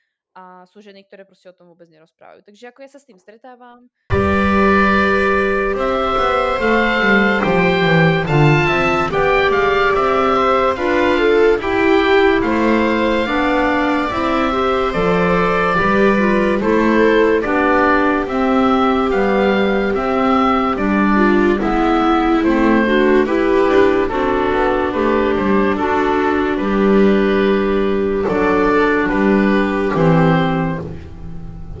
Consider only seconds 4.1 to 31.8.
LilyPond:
<<
  \new Staff \with { instrumentName = "oboe" } { \time 4/4 \tempo 4 = 72 d''2 e''4 f''4 | g''4 a''4 g''8 f''8 e''4 | f''4 g''4 f''2 | e''4 d''2 c''4 |
d''4 e''4 f''4 e''4 | d''4 e''4 c''4 b'4 | a'4 b'8 c''8 a'4 b'4~ | b'4 d''4 b'4 c''4 | }
  \new Staff \with { instrumentName = "viola" } { \time 4/4 b'2 c''2~ | c''4 f''8 e''8 d''4. c''8 | b'8 a'8 g'4 c''4 d''4~ | d''8 c''4. b'4 a'4 |
g'1~ | g'8 f'8 e'4. fis'8 g'4 | d'1~ | d'4 a'4 g'2 | }
  \new Staff \with { instrumentName = "clarinet" } { \time 4/4 g'2. a'4 | g'4 f'4 g'2 | f'4 e'2 d'4 | e'8 g'8 a'4 g'8 f'8 e'4 |
d'4 c'4 g4 c'4 | d'4 b4 c'8 d'8 e'4 | fis'4 g'4 fis'4 g'4~ | g'4 d'2 c'4 | }
  \new Staff \with { instrumentName = "double bass" } { \time 4/4 g2 c'8 b8 a8 g8 | f8 e8 d8 c'8 b8 gis8 c'4 | d'4 e'4 a4 b4 | c'4 f4 g4 a4 |
b4 c'4 b4 c'4 | g4 gis4 a4 e'8 d'8 | c'8 b8 a8 g8 d'4 g4~ | g4 fis4 g4 e4 | }
>>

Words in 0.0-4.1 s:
A sú ženy, ktoré proste o tom vôbec nerozprávajú. Takže ako ja sa s tým stretávam,